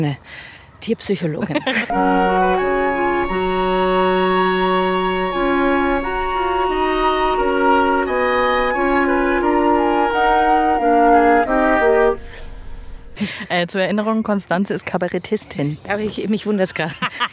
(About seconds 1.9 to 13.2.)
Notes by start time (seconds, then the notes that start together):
1.90 F#3 C#4 A#4 F#5
2.25 F#4
2.40 B4
2.56 C#3 C#5 G#5
2.93 F4
3.27 F#3 F#4 A#5
5.31 C#4 F4 G#5
6.01 F#4 A#5
6.34 F4
6.68 D#4 D#5
7.37 C#4 A#4
8.06 B3 D#5 G#5
8.73 C#4 F4 C#5
9.07 B4
9.40 D4 A#4 A#5
9.77 G#5
10.09 D#4 F#5
10.77 A#3 D4 F5
11.12 G#4
11.44 C4 D#4 G4 D#5
11.79 A#3 G4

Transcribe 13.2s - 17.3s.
Äh, zur Erinnerung, Konstanze ist Kabarettistin. Aber ich, mich wundert es gerade.